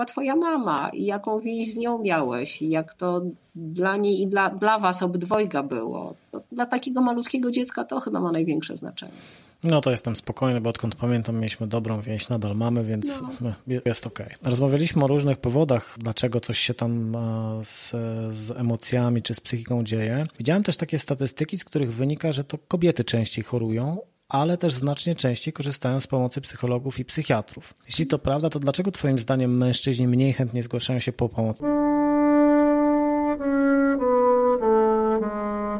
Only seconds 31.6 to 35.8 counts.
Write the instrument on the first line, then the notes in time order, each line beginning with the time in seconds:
bassoon
31.60 D4
33.37 C#4
33.97 B3
34.59 A3
35.19 G#3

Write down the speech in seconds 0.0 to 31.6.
twoja mama i jaką więź z nią miałeś i jak to dla niej i dla, dla was obydwojga było. To dla takiego malutkiego dziecka to chyba ma największe znaczenie. No to jestem spokojny, bo odkąd pamiętam mieliśmy dobrą więź, nadal mamy, więc no. jest okej. Okay. Rozmawialiśmy o różnych powodach, dlaczego coś się tam z, z emocjami czy z psychiką dzieje. Widziałem też takie statystyki, z których wynika, że to kobiety częściej chorują, ale też znacznie częściej korzystają z pomocy psychologów i psychiatrów. Jeśli to prawda, to dlaczego Twoim zdaniem mężczyźni mniej chętnie zgłaszają się po pomoc?